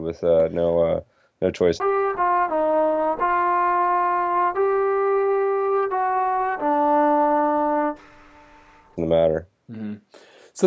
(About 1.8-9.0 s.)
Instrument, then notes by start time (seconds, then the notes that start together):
trombone
1.80 G4
2.17 F4
2.49 D#4
3.19 F4
4.54 G4
5.90 F#4
6.59 D4